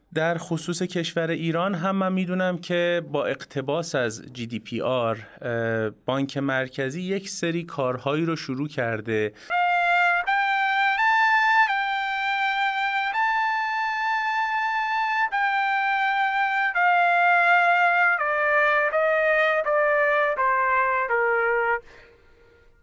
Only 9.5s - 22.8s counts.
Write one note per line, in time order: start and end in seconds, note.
9.50 10.22 F5
10.26 10.98 G5
10.98 11.68 A5
11.68 13.12 G5
13.13 15.30 A5
15.31 16.74 G5
16.74 18.18 F5
18.18 18.90 D5
18.91 19.63 D#5
19.64 20.37 D5
20.37 21.09 C5
21.09 21.81 A#4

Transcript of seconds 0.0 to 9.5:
در خصوص کشور ایران هم من می‌دونم که با اقتباس از GDPR بانک مرکزی یک سری کارهایی رو شروع کرده